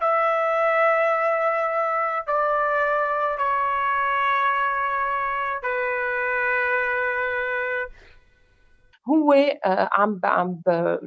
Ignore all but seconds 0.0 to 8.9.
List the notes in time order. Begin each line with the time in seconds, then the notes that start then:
0.00 E5
2.26 D5
3.38 C#5
5.62 B4